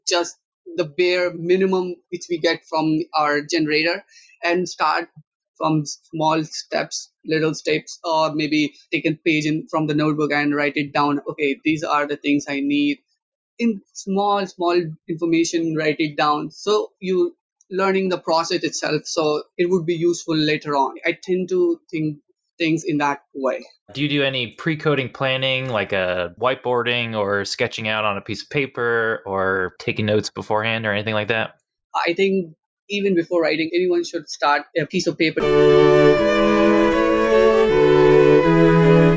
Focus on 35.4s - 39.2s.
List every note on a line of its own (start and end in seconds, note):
35.40 36.17 D3
35.40 36.17 F#4
35.40 36.15 A4
35.40 36.91 D5
36.17 36.92 G#3
36.17 37.30 E4
36.17 37.29 B4
36.91 37.69 A3
36.91 37.66 C#5
37.29 37.50 F#4
37.29 38.42 A4
37.50 37.68 G4
37.68 38.44 D3
37.68 38.43 F#4
37.68 39.16 B4
38.43 39.16 E3
38.43 38.80 E4
38.43 39.16 G#4
38.82 39.16 D4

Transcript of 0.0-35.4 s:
just the bare minimum which we get from our generator and start from small steps, little steps, or maybe take a page in from the notebook and write it down. Okay, these are the things I need in small small information write it down. So you learning the process itself so it would be useful later on. I tend to think things in that way. Do you do any pre-coding planning like a whiteboarding or sketching out on a piece of paper or taking notes beforehand or anything like that? I think even before writing anyone should start a piece of paper